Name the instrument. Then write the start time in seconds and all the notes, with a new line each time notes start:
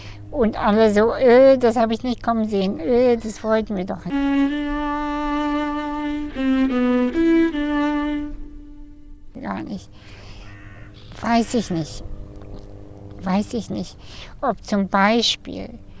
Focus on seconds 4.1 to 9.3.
viola
4.10 C#4
4.49 D4
6.35 C4
6.70 B3
7.14 E4
7.52 D4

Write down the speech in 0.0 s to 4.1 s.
und alle so, äh, das habe ich nicht kommen sehen, äh, das wollten wir doch